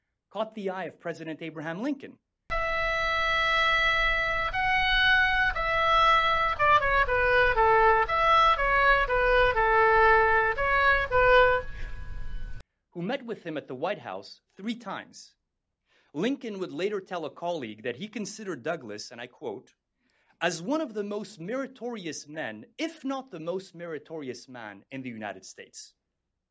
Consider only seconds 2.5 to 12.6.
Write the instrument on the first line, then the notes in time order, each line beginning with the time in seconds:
oboe
2.50 E5
4.52 F#5
5.54 E5
6.58 D5
6.80 C#5
7.07 B4
7.55 A4
8.08 E5
8.56 C#5
9.08 B4
9.55 A4
10.56 C#5
11.10 B4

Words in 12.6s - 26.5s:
who met with him at the White House three times. Lincoln would later tell a colleague that he considered Douglass, and I quote, as one of the most meritorious men, if not the most meritorious man in the United States.